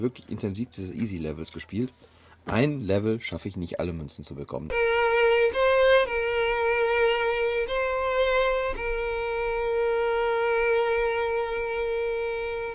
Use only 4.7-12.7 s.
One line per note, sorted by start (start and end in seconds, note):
4.70 5.50 A#4
5.53 6.05 C5
6.05 7.66 A#4
7.67 8.74 C5
8.76 12.75 A#4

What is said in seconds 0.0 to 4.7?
wirklich intensiv diese Easy-Levels gespielt. Ein Level schaffe ich nicht, alle Münzen zu bekommen.